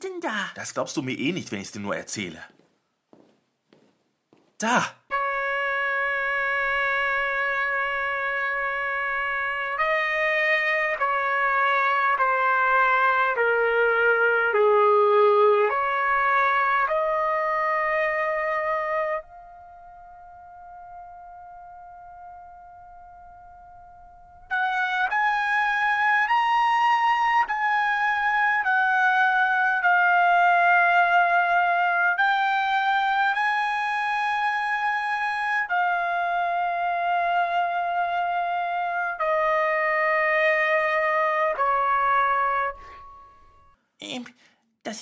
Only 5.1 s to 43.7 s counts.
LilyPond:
\new Staff \with { instrumentName = "trumpet" } { \time 4/4 \tempo 4 = 51 cis''1 | dis''4 cis''4 c''4 ais'4 | gis'4 cis''4 dis''2 | f''1~ |
f''8 fis''8 gis''4 ais''4 gis''4 | fis''4 f''2 g''4 | gis''2 f''2~ | f''4 dis''2 cis''4 | }